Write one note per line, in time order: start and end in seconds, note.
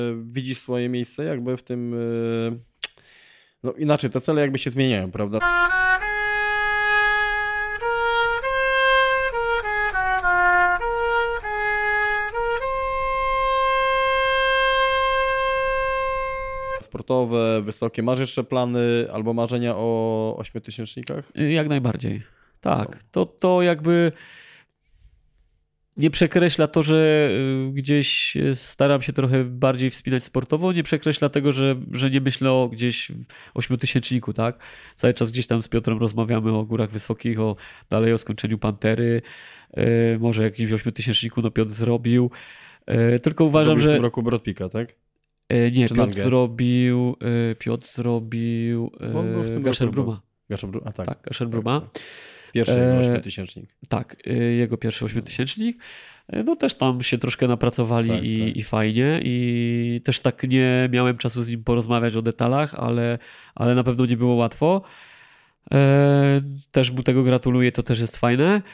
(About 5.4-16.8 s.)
5.40 5.68 F4
5.68 5.98 F#4
6.00 7.80 G#4
7.81 8.41 A#4
8.42 9.32 C5
9.32 9.62 A#4
9.62 9.92 G#4
9.92 10.21 F#4
10.21 10.79 F4
10.79 11.39 A#4
11.42 12.32 G#4
12.32 12.60 A#4
12.60 16.80 C5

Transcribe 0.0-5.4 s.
widzisz swoje miejsce jakby w tym... E, no inaczej, te cele jakby się zmieniają, prawda?